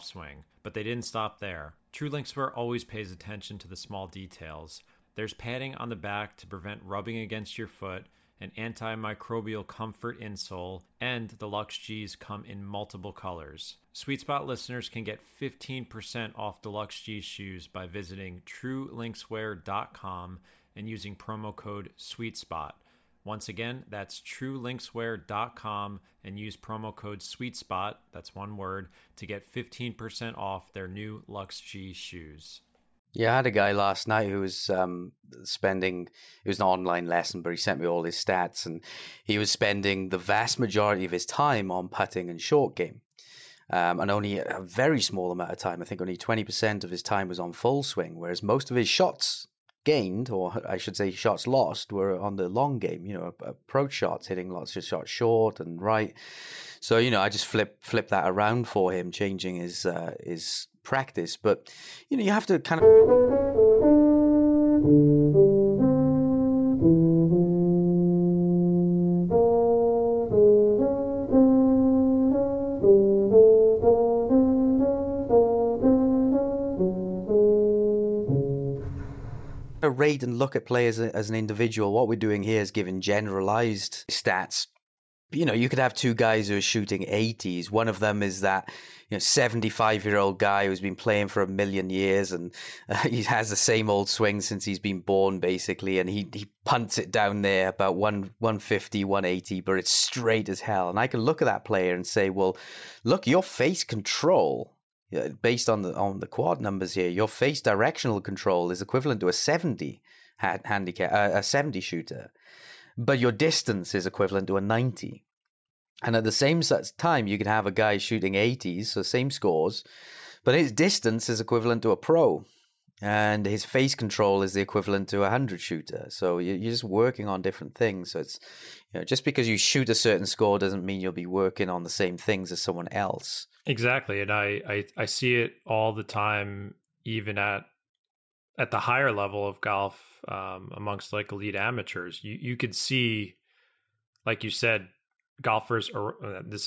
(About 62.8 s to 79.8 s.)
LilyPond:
\new Staff \with { instrumentName = "tuba" } { \time 4/4 \tempo 4 = 120 a8 b8 cis'8 a8 d'2 | d4 g4 c'2 | e4 f2.~ | f4 ais2 gis4 |
cis'4 c'2 cis'4 | g4 a4 ais4 c'4 | cis'4 ais4 c'4 cis'4 | fis4 gis2 cis4 | }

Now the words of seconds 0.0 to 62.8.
swing. But they didn't stop there. True Linkswear always pays attention to the small details. There's padding on the back to prevent rubbing against your foot an antimicrobial comfort insole, and the Lux G's come in multiple colors. Sweet Spot listeners can get 15% off the Lux G shoes by visiting truelinkswear.com and using promo code SweetSpot. Once again, that's truelinkswear.com and use promo code SweetSpot, that's one word, to get 15% off their new Lux G shoes. Yeah, I had a guy last night who was um, spending, it was an online lesson, but he sent me all his stats and he was spending the vast majority of his time on putting and short game. Um, and only a very small amount of time, I think only 20% of his time was on full swing, whereas most of his shots gained, or I should say, shots lost, were on the long game. You know, approach shots, hitting lots of shots short and right. So you know, I just flip flip that around for him, changing his uh, his practice. But you know, you have to kind